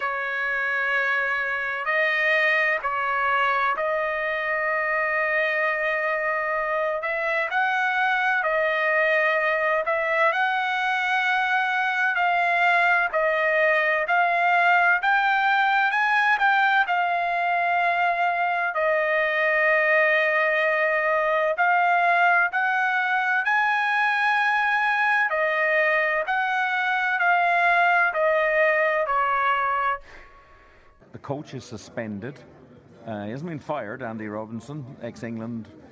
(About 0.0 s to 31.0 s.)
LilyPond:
\new Staff \with { instrumentName = "trumpet" } { \time 4/4 \tempo 4 = 64 cis''2 dis''4 cis''4 | dis''2.~ dis''8 e''8 | fis''4 dis''4. e''8 fis''4~ | fis''4 f''4 dis''4 f''4 |
g''4 gis''8 g''8 f''2 | dis''2. f''4 | fis''4 gis''2 dis''4 | fis''4 f''4 dis''4 cis''4 | }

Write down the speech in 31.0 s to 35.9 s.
The coach is suspended. Uh, he hasn't been fired. Andy Robinson, ex-England